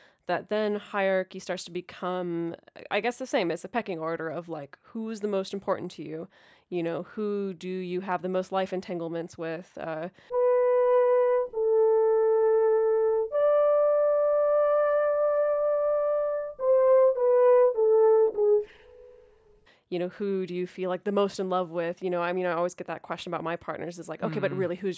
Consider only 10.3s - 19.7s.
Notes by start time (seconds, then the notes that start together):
10.30 B4
11.53 A4
13.31 D5
16.59 C5
17.15 B4
17.74 A4
18.34 G#4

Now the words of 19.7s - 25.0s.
you know who do you feel like the most in love with you know i mean i always get that question about my partners is like okay but really who's